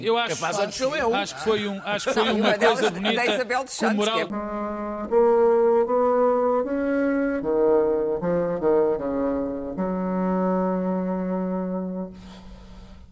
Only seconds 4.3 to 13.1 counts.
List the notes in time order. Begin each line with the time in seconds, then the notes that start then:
4.30 G#3
5.09 A#3
5.85 B3
6.64 C#4
7.42 D#3
8.20 F3
8.59 D#3
8.97 C#3
9.76 F#3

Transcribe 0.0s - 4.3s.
eu acho, é um. acho que foi um, acho que foi Não, uma delas, coisa bonita. Santos, é bom.